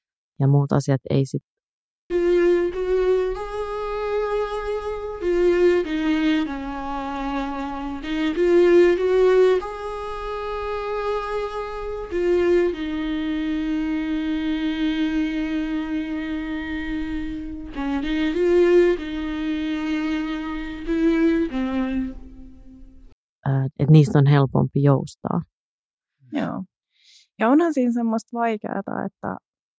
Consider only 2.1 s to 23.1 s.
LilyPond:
\new Staff \with { instrumentName = "viola" } { \time 4/4 \tempo 4 = 96 f'4 fis'4 gis'2~ | gis'4 f'4 dis'4 cis'4~ | cis'4. dis'8 f'4 fis'4 | gis'1 |
f'4 dis'2.~ | dis'1~ | dis'4 cis'8 dis'8 f'4 dis'4~ | dis'2 e'4 c'4 | }